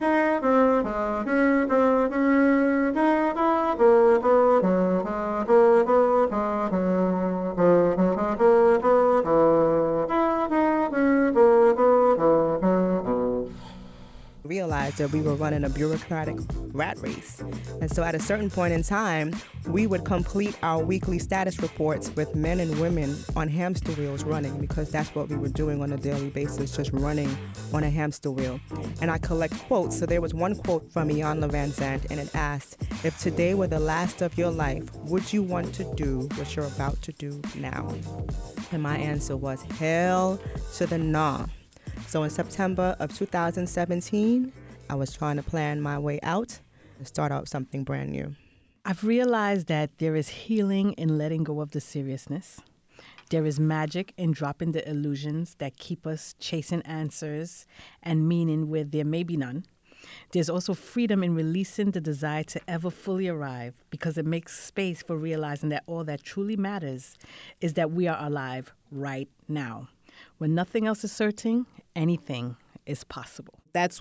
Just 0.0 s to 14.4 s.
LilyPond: \new Staff \with { instrumentName = "bassoon" } { \time 4/4 \tempo 4 = 143 dis'4 c'4 gis4 cis'4 | c'4 cis'2 dis'4 | e'4 ais4 b4 fis4 | gis4 ais4 b4 gis4 |
fis2 f4 fis8 gis8 | ais4 b4 e2 | e'4 dis'4 cis'4 ais4 | b4 e4 fis4 b,4 | }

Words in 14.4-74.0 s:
realized that we were running a bureaucratic rat race. And so at a certain point in time, we would complete our weekly status reports with men and women on hamster wheels running because that's what we were doing on a daily basis, just running on a hamster wheel. And I collect quotes. So there was was one quote from Iyanla Vanzant, and it asked, If today were the last of your life, would you want to do what you're about to do now? And my answer was, Hell to the nah. So in September of 2017, I was trying to plan my way out and start out something brand new. I've realized that there is healing in letting go of the seriousness. There is magic in dropping the illusions that keep us chasing answers and meaning where there may be none. There's also freedom in releasing the desire to ever fully arrive because it makes space for realizing that all that truly matters is that we are alive right now. When nothing else is certain, anything is possible. That's